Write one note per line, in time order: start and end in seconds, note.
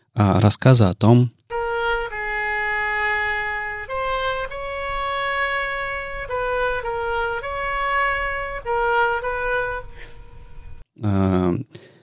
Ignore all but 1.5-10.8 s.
1.50 2.09 A#4
2.10 3.88 G#4
3.88 4.47 C5
4.50 6.28 C#5
6.28 6.83 B4
6.83 7.42 A#4
7.42 8.60 C#5
8.65 9.22 A#4
9.22 9.81 B4